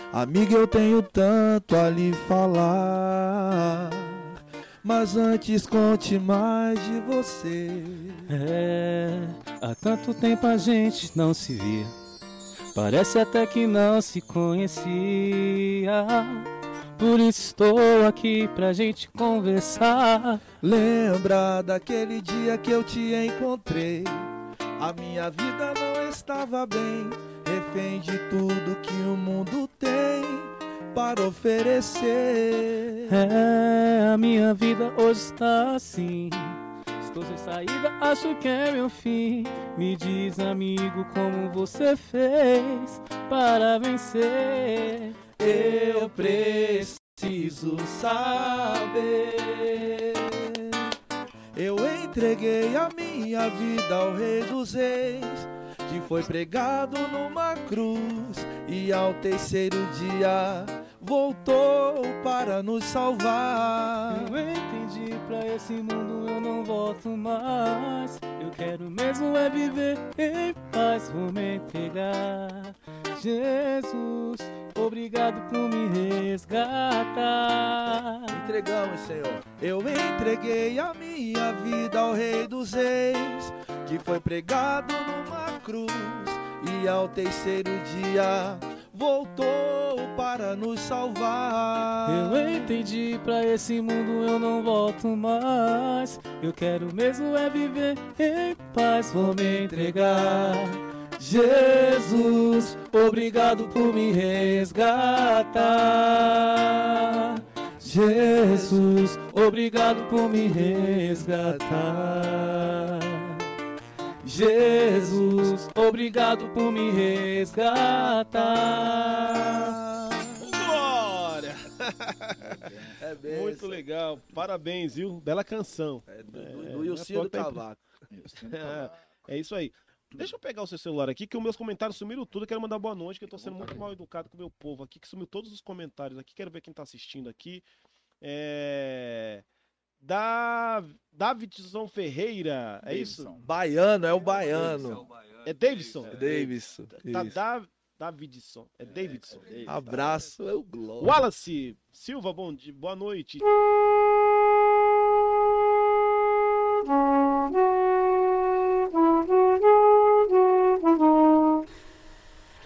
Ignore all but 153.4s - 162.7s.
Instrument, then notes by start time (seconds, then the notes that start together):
saxophone
153.40 G#4
156.83 C#4
157.49 F#4
158.90 E4
159.25 F#4
159.59 G#4
160.26 F#4
160.79 E4
160.96 D#4